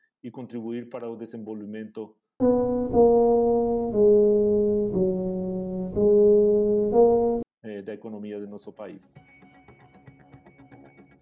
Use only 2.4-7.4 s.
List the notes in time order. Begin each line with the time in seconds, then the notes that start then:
2.40 B3
2.92 A#3
3.92 G#3
4.93 F#3
5.95 G#3
6.92 A#3